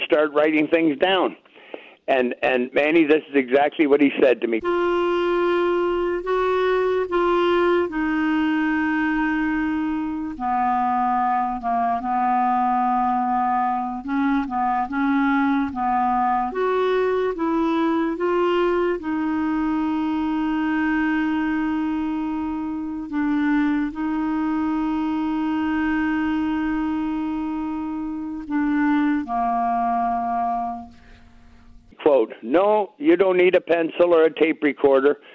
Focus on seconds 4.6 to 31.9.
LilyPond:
\new Staff \with { instrumentName = "clarinet" } { \time 4/4 \tempo 4 = 73 f'2 fis'4 f'4 | dis'2. b4~ | b8 ais8 b2~ b8 cis'8 | b8 cis'4 b4 fis'4 e'8~ |
e'8 f'4 dis'2~ dis'8~ | dis'2~ dis'8 d'4 dis'8~ | dis'1~ | dis'4 d'4 ais2 | }